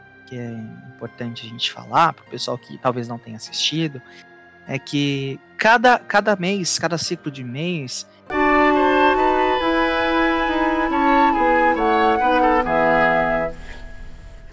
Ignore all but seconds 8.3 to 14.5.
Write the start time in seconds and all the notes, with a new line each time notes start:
8.30 D4 F#4 D5 A5
8.75 C5
9.14 D#4 B4
9.59 E4 G#5
10.47 D#4
10.89 C#4 C#5 A5
11.32 B3 G#4 G#5
11.75 A3 C#5 F#5
12.19 B3 D#4 B4
12.42 A4
12.59 E3 B3 G#4
12.66 E5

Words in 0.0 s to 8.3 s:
que é importante a gente falar, para o pessoal que talvez não tenha assistido, é que cada, cada mês, cada ciclo de mês,